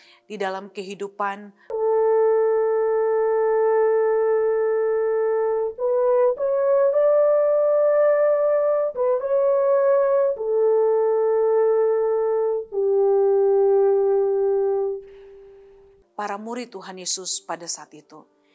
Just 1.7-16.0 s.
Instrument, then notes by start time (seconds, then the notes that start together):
horn
1.70 A4
5.78 B4
6.37 C#5
6.92 D5
8.95 B4
9.20 C#5
10.36 A4
12.71 G4